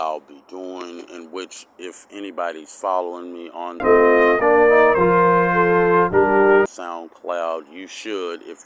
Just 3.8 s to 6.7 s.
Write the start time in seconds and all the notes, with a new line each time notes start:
3.80 A3 C4 F4 D#5
4.39 A#3 D4 A#4 D5
4.68 D#4
4.94 F3 F4 C5
5.52 A4
6.11 G3 D4 G4 A#4